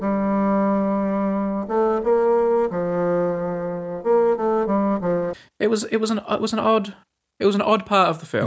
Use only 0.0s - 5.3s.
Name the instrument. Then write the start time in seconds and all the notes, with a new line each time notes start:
bassoon
0.00 G3
1.68 A3
2.03 A#3
2.70 F3
4.03 A#3
4.36 A3
4.66 G3
5.01 F3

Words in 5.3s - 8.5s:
It was it was an it was an odd it was an odd part of the film.